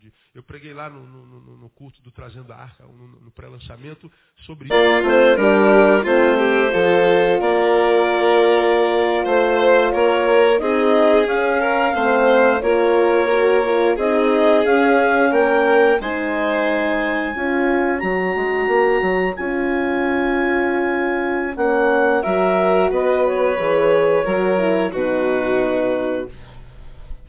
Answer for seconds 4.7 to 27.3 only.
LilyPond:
<<
  \new Staff \with { instrumentName = "clarinet" } { \time 4/4 \tempo 4 = 89 d''8 c''8 ais'4 c''2 | d''2~ d''8. c''4 cis''16~ | cis''8. dis''4 f''2 cis''16~ | cis''4.~ cis''16 dis''4 f''4 g''16~ |
g''8. gis''2. ais''16~ | ais''4.~ ais''16 gis''2~ gis''16~ | gis''4 fis''4 e''4 dis''8 cis''8~ | cis''2 b'2 | }
  \new Staff \with { instrumentName = "violin" } { \time 4/4 f'4 g'4 f'8 g'8 a'4 | ais'2~ ais'8. c''4 ais'16~ | ais'8. gis'4. ais'8 c''4 ais'16~ | ais'4.~ ais'16 gis'2 ais'16~ |
ais'8. c''2 cis''4~ cis''16~ | cis''1~ | cis''2 ais'4 b'4~ | b'4 ais'4 fis'2 | }
  \new Staff \with { instrumentName = "horn" } { \time 4/4 ais8 c'8 d'4 c'4 f'4~ | f'1~ | f'8. dis'4 cis'4 c'4 f'16~ | f'8. fis'8 f'8 dis'4 cis'4~ cis'16~ |
cis'8. dis'2 f'4 fis'16~ | fis'4.~ fis'16 f'2~ f'16~ | f'4 cis'4 fis'2 | gis'4 fis'8 e'8 dis'2 | }
  \new Staff \with { instrumentName = "bassoon" } { \time 4/4 ais8 a8 g4 a4 f4 | ais2~ ais8. a4 ais16~ | ais8. c'4 cis'4 a4 ais16~ | ais4.~ ais16 c'4 cis'4 ais16~ |
ais8. gis2 cis'4 fis16~ | fis16 gis8 ais8 fis8 cis'2~ cis'16~ | cis'4 ais4 fis4 b4 | e4 fis4 b,2 | }
>>